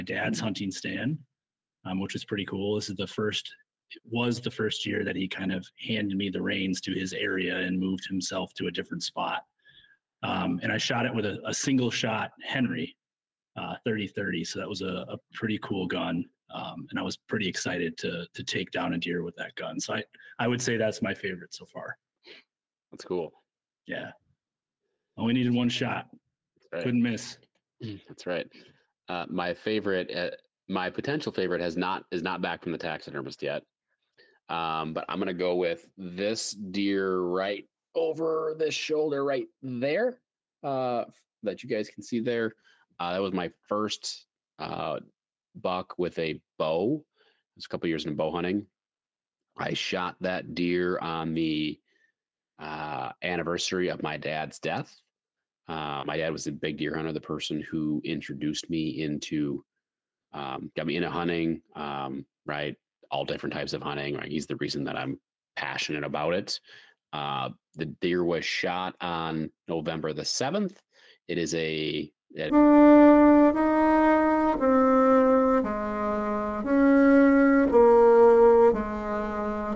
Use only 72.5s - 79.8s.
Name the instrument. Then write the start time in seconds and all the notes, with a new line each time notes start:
bassoon
72.50 D4
73.53 D#4
74.59 C4
75.63 G#3
76.63 C#4
77.71 A#3
78.72 G#3